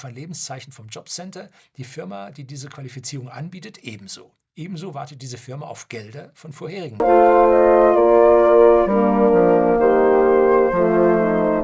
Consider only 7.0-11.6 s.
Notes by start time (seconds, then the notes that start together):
7.00 A3 F4 C5 F5
7.49 D#5
7.94 A#3 A#4 D5
8.85 G3 A#3 D4 A#4
9.32 F3
9.78 D#3 G4 C5
10.71 F3 A3 F4
11.18 D#4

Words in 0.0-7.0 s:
ein Lebenszeichen vom Jobcenter. Die Firma, die diese Qualifizierung anbietet, ebenso. Ebenso wartet diese Firma auf Gelder von vorherigen